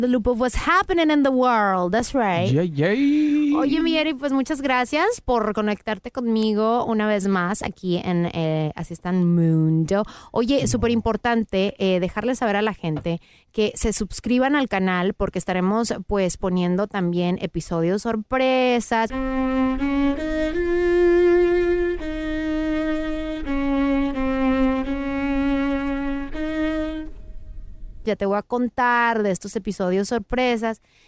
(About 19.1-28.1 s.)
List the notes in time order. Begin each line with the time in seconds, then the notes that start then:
19.10 C4
19.79 C#4
20.17 D#4
20.53 F4
21.99 D#4
23.44 C#4
24.14 C4
24.85 C#4
26.34 D#4